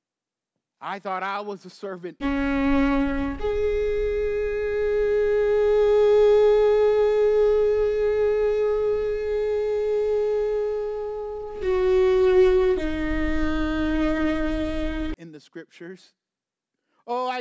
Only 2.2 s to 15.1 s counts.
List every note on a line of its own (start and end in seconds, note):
2.20 3.38 C#4
3.39 11.61 G#4
11.61 12.77 F#4
12.77 15.12 D#4